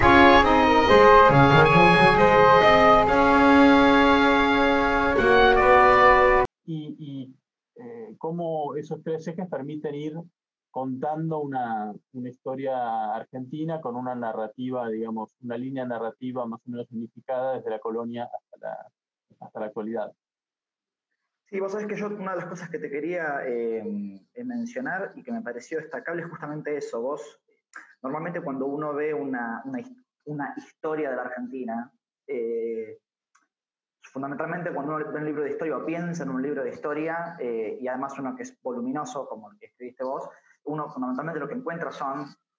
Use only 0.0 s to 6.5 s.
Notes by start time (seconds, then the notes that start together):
0.00 C#4 F4 G#4 C#5
0.41 C4 D#4 D#5
0.66 A#4
0.87 G#3 G#4 C5
1.29 C#3 C#5 F5
1.53 D#3
1.64 G#5
1.73 F3
1.96 F#3
2.17 G#3 C5 D#5
2.60 C4 D#5
3.07 C#4 C#5 F5
5.15 A#3 F#4 F#5
5.55 B3 B4 D5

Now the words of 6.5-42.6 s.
y, y eh, cómo esos tres ejes permiten ir contando una, una, historia argentina con una narrativa, digamos, una línea narrativa más o menos unificada desde la colonia hasta la, hasta la actualidad. Sí, vos sabés que yo una de las cosas que te quería eh, mencionar y que me pareció destacable es justamente eso. Vos, normalmente cuando uno ve una, una, historia de la Argentina, eh, fundamentalmente cuando uno ve un libro de historia o piensa en un libro de historia, eh, y además uno que es voluminoso, como el que escribiste vos, uno fundamentalmente lo que encuentra son